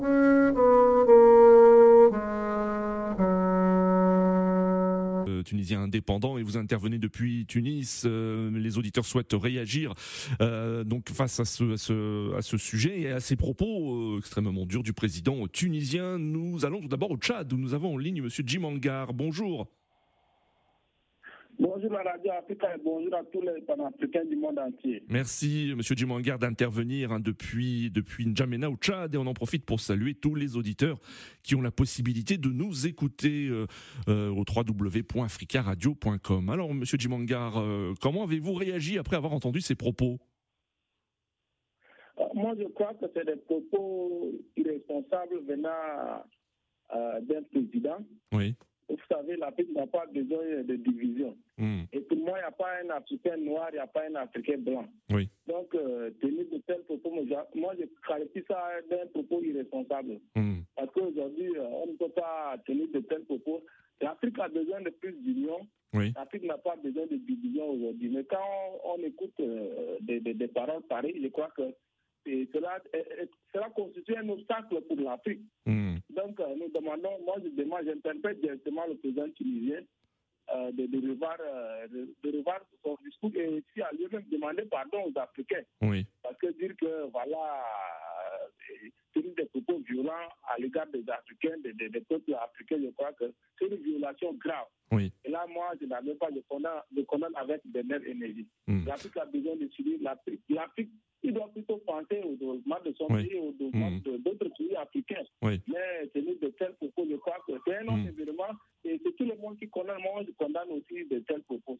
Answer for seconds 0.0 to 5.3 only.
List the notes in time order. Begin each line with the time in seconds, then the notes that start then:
0.00 C#4
0.54 B3
1.05 A#3
2.10 G#3
3.17 F#3